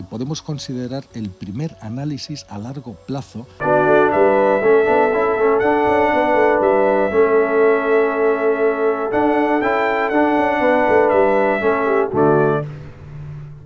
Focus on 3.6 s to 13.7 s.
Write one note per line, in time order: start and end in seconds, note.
3.60 3.86 B3
3.60 4.61 D4
3.60 4.12 F#4
3.60 4.10 D5
3.86 4.11 A3
4.11 4.61 G3
4.11 4.62 B4
4.11 5.59 E5
4.61 4.86 A3
4.61 4.84 C#4
4.61 6.12 A4
4.84 5.12 B3
4.84 5.09 D4
5.12 5.36 C#4
5.12 5.38 E4
5.36 5.61 A3
5.36 5.63 C#4
5.59 5.86 D4
5.59 7.10 D4
5.59 6.59 F#5
5.87 6.12 C#4
6.13 6.34 B3
6.13 7.14 B4
6.34 6.59 A3
6.60 7.10 G3
6.60 9.11 E5
7.10 9.10 A3
7.10 9.10 C#4
7.10 10.59 A4
9.11 9.61 D4
9.11 9.61 F#5
9.61 10.10 C#4
9.61 10.13 E4
9.61 10.09 G5
10.09 10.35 D4
10.09 11.60 D4
10.09 11.09 F#5
10.36 10.59 C#4
10.59 10.84 B3
10.59 11.59 B4
10.88 11.12 A3
11.09 11.61 G3
11.09 12.09 E5
11.60 12.11 A3
11.60 12.10 C#4
11.60 11.85 A4
11.85 12.08 G4
12.08 12.63 D3
12.08 12.62 A3
12.08 12.58 F#4
12.15 12.65 D5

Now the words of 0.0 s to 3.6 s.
podemos considerar el primer análisis a largo plazo